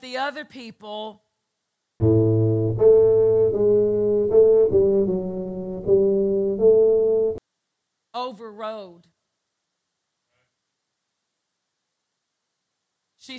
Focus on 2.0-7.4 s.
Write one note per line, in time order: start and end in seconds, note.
2.00 2.75 A2
2.77 3.52 A3
3.52 4.29 G#3
4.30 4.68 A3
4.71 5.06 G3
5.06 5.83 F#3
5.86 6.58 G3
6.58 7.35 A3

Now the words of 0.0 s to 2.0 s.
the other people